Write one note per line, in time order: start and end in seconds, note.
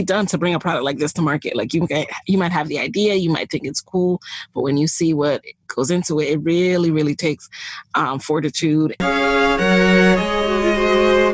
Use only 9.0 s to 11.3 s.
9.00 9.59 C#4
9.00 9.58 G#4
9.00 10.75 C#5
9.00 9.58 F5
9.58 10.18 F#3
9.58 10.15 A#4
9.58 10.16 F#5
10.15 11.33 G#3
10.15 10.44 G#4
10.15 11.32 D#5
10.47 10.62 F#4
10.62 10.74 F4
10.74 11.33 F#4
10.74 11.33 C5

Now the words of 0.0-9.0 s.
done to bring a product like this to market. Like you, you might have the idea, you might think it's cool, but when you see what goes into it, it really, really takes um, fortitude